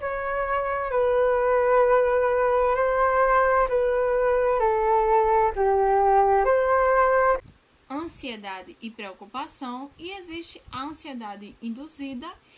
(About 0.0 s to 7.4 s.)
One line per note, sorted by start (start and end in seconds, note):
0.00 0.91 C#5
0.91 2.75 B4
2.75 3.67 C5
3.68 4.59 B4
4.59 5.51 A4
5.56 6.44 G4
6.44 7.37 C5